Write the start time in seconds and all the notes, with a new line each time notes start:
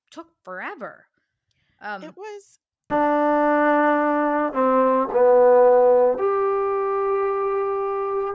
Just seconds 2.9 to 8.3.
2.90 D4
4.53 C4
5.12 B3
6.17 G4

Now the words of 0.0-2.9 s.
took forever. Um, it was